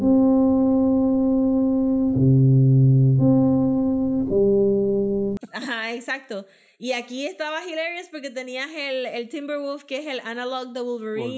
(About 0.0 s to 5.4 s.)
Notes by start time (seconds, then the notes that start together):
0.00 C4
2.15 C3
3.19 C4
4.30 G3